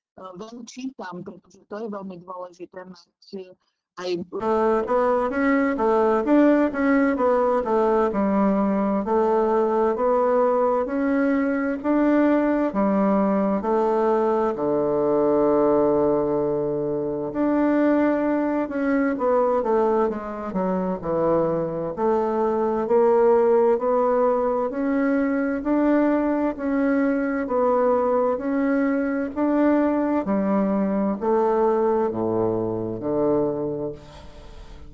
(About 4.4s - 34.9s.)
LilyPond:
\new Staff \with { instrumentName = "bassoon" } { \time 4/4 \tempo 4 = 65 a8 b8 cis'8 a8 d'8 cis'8 b8 a8 | g4 a4 b4 cis'4 | d'4 g4 a4 d4~ | d2 d'4. cis'8 |
b8 a8 gis8 fis8 e4 a4 | ais4 b4 cis'4 d'4 | cis'4 b4 cis'4 d'4 | g4 a4 a,4 d4 | }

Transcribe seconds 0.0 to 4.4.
e, veľmi čítam, pretože to je veľmi dôležité mať aj